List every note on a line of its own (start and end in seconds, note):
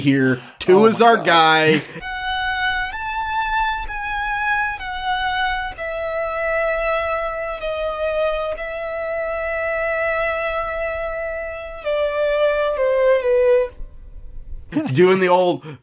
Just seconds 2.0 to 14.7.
2.00 2.92 F#5
2.92 3.85 A5
3.87 4.78 G#5
4.78 5.72 F#5
5.77 7.60 E5
7.60 8.54 D#5
8.57 11.84 E5
11.84 12.76 D5
12.76 13.22 C5
13.22 13.69 B4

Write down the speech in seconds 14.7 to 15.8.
doing the old